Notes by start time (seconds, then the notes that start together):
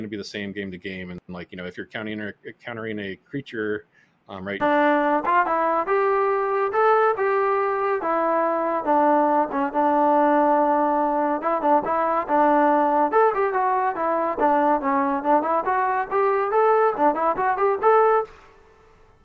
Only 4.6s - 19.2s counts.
4.60 D4
5.25 F4
5.46 E4
5.87 G4
6.72 A4
7.17 G4
8.01 E4
8.84 D4
9.51 C#4
9.73 D4
11.41 E4
11.61 D4
11.84 E4
12.28 D4
13.11 A4
13.34 G4
13.53 F#4
13.95 E4
14.39 D4
14.80 C#4
15.23 D4
15.42 E4
15.65 F#4
16.10 G4
16.51 A4
16.96 D4
17.14 E4
17.36 F#4
17.57 G4
17.82 A4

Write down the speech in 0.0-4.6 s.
to be the same game to game. And like you know if you're counting or countering a creature um, right?